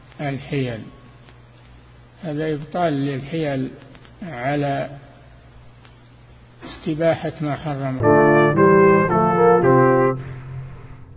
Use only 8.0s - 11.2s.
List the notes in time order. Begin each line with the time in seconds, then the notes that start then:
8.00 D3 A3 F4 D5
8.52 E3 G3 G4 C5
9.07 F3 A3 F4 A4
9.34 A#3
9.62 C3 C4 G4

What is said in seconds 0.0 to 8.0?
الحيل. هذا إبطال للحيل على استباحة ما حرم